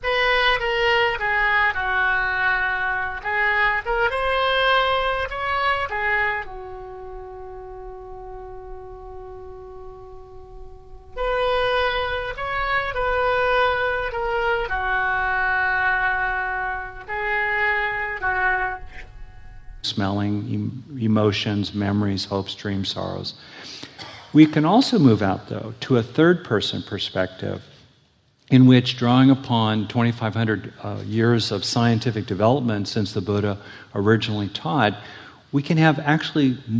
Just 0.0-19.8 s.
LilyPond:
\new Staff \with { instrumentName = "oboe" } { \time 4/4 \tempo 4 = 102 b'4 ais'4 gis'4 fis'4~ | fis'4. gis'4 ais'8 c''4~ | c''4 cis''4 gis'4 fis'4~ | fis'1~ |
fis'2. b'4~ | b'4 cis''4 b'2 | ais'4 fis'2.~ | fis'4 gis'2 fis'4 | }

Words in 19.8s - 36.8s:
smelling, emotions, memories, hopes, dreams, sorrows. We can also move out, though, to a third person perspective in which, drawing upon 2,500 uh, years of scientific development since the Buddha originally taught, we can have actually